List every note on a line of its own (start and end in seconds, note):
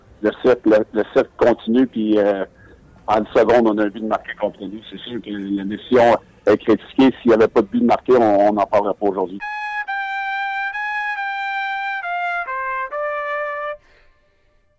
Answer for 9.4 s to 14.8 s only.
9.40 9.84 G#5
9.86 10.73 G5
10.73 11.16 G#5
11.16 12.02 G5
12.02 12.46 F5
12.46 12.90 C5
12.91 13.78 D5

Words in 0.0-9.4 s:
le cercle, le, cercle continue, puis euh, en une seconde, on a un but de marqué contre. C'est sûr que la mission est critiquée. S'il n'y avait pas de but de marqué, on n'en parlerait pas aujourd'hui.